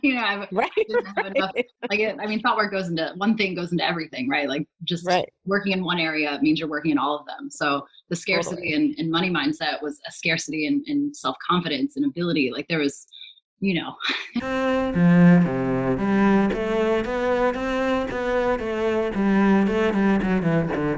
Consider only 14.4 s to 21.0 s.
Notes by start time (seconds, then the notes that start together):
14.41 C4
14.94 F3
15.45 C3
15.97 G3
16.53 A3
17.05 B3
17.54 C4
18.11 B3
18.59 A3
19.15 G3
19.67 A3
19.93 G3
20.22 F#3
20.42 E3
20.75 D3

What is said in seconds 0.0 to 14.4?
you know, I right. right. Enough, like, it, I mean, thought work goes into one thing goes into everything, right? Like just right. working in one area means you're working in all of them. So the scarcity totally. and, and, money mindset was a scarcity and, and self confidence and ability. Like there was, you know,